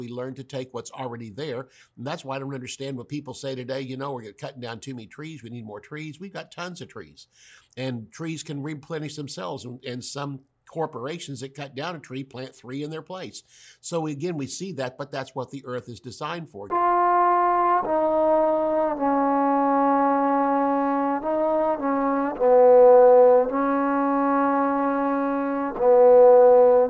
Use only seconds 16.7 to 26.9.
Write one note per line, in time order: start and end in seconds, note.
16.70 17.83 F4
17.84 18.96 D#4
18.96 21.22 C#4
21.22 21.78 D#4
21.78 22.35 C#4
22.36 23.48 B3
23.48 25.75 C#4
25.77 26.89 B3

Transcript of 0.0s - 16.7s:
We learn to take what's already there. And that's why I don't understand when people say today, you know, we're cutting down too many trees. We need more trees. We've got tons of trees and trees can replenish themselves. And, and some corporations that cut down a tree plant three in their place. So again, we see that, but that's what the earth is designed for.